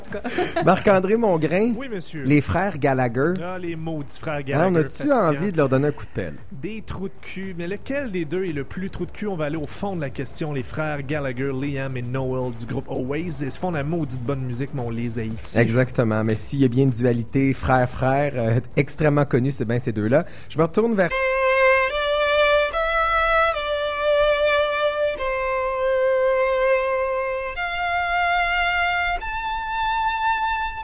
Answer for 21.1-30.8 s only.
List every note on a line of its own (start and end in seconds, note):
21.10 21.90 C5
21.90 22.71 D5
22.73 23.53 E5
23.53 25.15 D5
25.18 27.55 C5
27.55 29.17 F5
29.20 30.83 A5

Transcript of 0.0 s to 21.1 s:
tout cas. Marc-André Mongrain, Oui, monsieur. les frères Gallagher. Ah, les maudits frères Hein, Gallagher. on a-tu envie de leur donner un coup de pelle? Des trous de cul. Mais lequel des deux est le plus trou de cul? On va aller au fond de la question. Les frères Gallagher, Liam et Noel du groupe Oasis. Ils font de la maudite bonne musique, mais on les haït. Exactement. Mais s'il y a bien une dualité frère-frère euh, extrêmement connue, c'est bien ces deux-là. Je me retourne vers